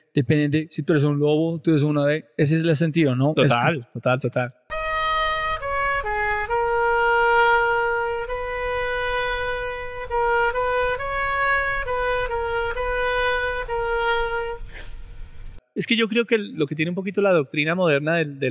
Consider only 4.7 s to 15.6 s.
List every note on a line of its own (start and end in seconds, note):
4.70 5.60 D#5
5.60 6.04 C#5
6.04 6.48 G#4
6.48 8.27 A#4
8.27 10.06 B4
10.09 10.53 A#4
10.53 10.98 B4
10.98 11.85 C#5
11.85 12.29 B4
12.29 12.74 A#4
12.75 13.64 B4
13.68 14.58 A#4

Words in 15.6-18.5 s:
Es que yo creo que lo que tiene un poquito la doctrina moderna de, de